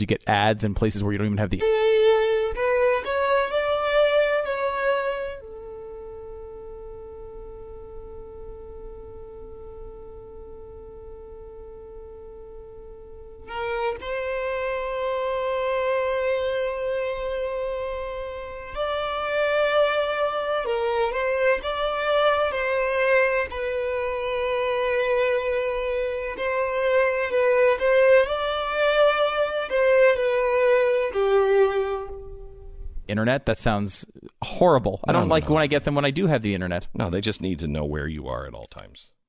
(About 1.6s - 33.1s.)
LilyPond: \new Staff \with { instrumentName = "violin" } { \time 4/4 \tempo 4 = 63 a'4 b'8 cis''8 d''4 cis''4 | a'1~ | a'1~ | a'8 ais'8 c''2.~ |
c''2 d''2 | ais'8 c''8 d''4 c''4 b'4~ | b'2 c''4 b'8 c''8 | d''4. c''8 b'4 g'4 | }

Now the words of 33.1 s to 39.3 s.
internet. That sounds horrible. I don't no, like no. when I get them when I do have the internet. No, they just need to know where you are at all times.